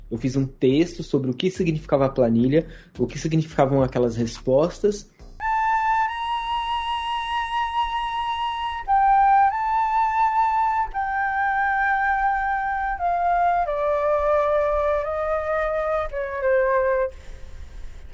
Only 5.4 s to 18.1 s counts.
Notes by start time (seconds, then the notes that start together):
5.40 A5
6.07 A#5
8.86 G5
9.50 A5
10.93 G5
12.98 F5
13.66 D5
15.04 D#5
16.11 C#5
16.41 C5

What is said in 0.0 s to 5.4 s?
Eu fiz um texto sobre o que significava a planilha, o que significavam aquelas respostas,